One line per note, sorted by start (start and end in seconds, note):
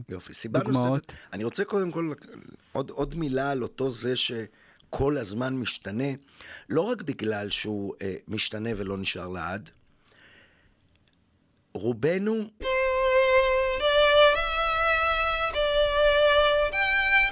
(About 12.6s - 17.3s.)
12.63 13.80 C5
13.80 14.34 D5
14.34 15.52 E5
15.54 16.71 D5
16.72 17.31 G5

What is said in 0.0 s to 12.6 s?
יופי, סיבה דוגמאות. נוספת. אני רוצה קודם כל עוד, עוד מילה על אותו זה ש... כל הזמן משתנה, לא רק בגלל שהוא אה, משתנה ולא נשאר לעד, רובנו,